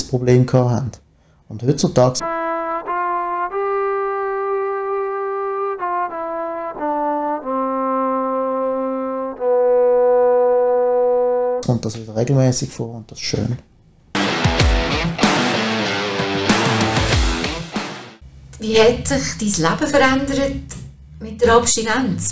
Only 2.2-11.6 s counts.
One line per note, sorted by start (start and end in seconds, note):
2.20 2.85 E4
2.86 3.50 F4
3.50 5.79 G4
5.79 6.10 F4
6.10 6.75 E4
6.78 7.42 D4
7.42 9.37 C4
9.37 11.63 B3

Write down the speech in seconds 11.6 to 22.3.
kommt das wieder regelmäßig vor und das ist schön. Wie hat sich dein Leben verändert mit der Abstinenz?